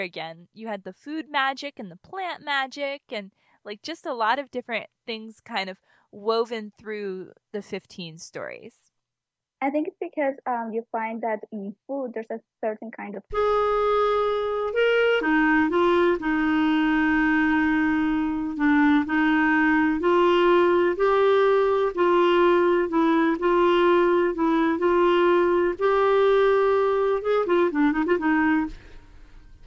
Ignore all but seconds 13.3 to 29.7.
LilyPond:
\new Staff \with { instrumentName = "clarinet" } { \time 4/4 \tempo 4 = 125 gis'2. ais'4 | dis'4 f'4 dis'2~ | dis'2. d'4 | dis'2 f'2 |
g'2 f'2 | e'4 f'2 e'4 | f'2 g'2~ | g'4 gis'8 f'8 d'8 dis'16 f'16 dis'4 | }